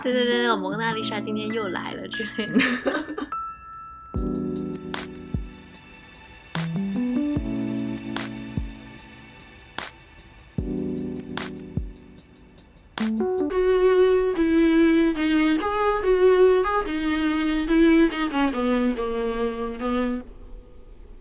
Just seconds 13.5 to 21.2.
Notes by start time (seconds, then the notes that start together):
13.50 F#4
14.36 E4
15.15 D#4
15.61 G#4
16.02 F#4
16.64 G#4
16.85 D#4
17.67 E4
18.11 D#4
18.30 C#4
18.53 B3
18.96 A#3
19.79 B3